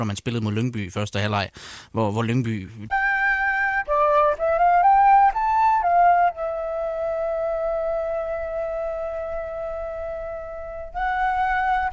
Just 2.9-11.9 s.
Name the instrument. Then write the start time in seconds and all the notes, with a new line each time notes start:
flute
2.90 G5
3.86 D5
4.38 E5
4.58 F5
4.82 G5
5.34 A5
5.82 F5
6.30 E5
10.93 F#5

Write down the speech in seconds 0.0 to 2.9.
man spillede mod Lyngby i første halvleg, hvor, hvor Lyngby